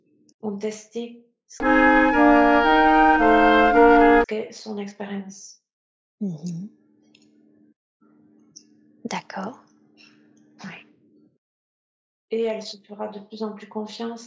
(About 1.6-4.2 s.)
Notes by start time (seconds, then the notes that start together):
1.60 C4 D#4 G#4 G#5
2.12 A#3 D4 A#4
2.63 D#4 G5
3.18 A3 C5 F5
3.69 A#3 D4 A#4
3.99 G#4